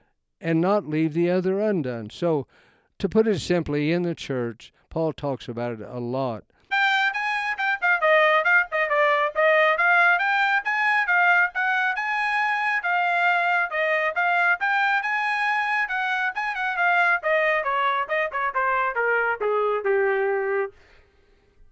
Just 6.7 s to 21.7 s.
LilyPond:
\new Staff \with { instrumentName = "trumpet" } { \time 4/4 \tempo 4 = 137 g''4 gis''4 g''8 f''8 dis''4 | f''8 dis''8 d''4 dis''4 f''4 | g''4 gis''4 f''4 fis''4 | gis''2 f''2 |
dis''4 f''4 g''4 gis''4~ | gis''4 fis''4 gis''8 fis''8 f''4 | dis''4 cis''4 dis''8 cis''8 c''4 | ais'4 gis'4 g'2 | }